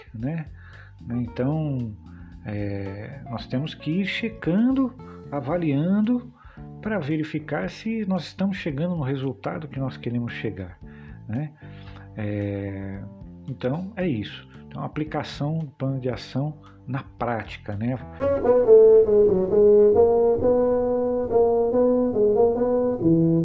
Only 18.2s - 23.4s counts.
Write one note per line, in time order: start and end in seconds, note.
18.20 18.40 C#4
18.44 18.65 B3
18.65 19.05 A3
19.05 19.27 G#3
19.27 19.49 F#3
19.50 19.94 G#3
19.94 20.38 A#3
20.41 21.29 B3
21.30 21.72 A#3
21.72 22.13 B3
22.13 22.35 G#3
22.35 22.55 A#3
22.55 22.99 B3
23.01 23.44 E3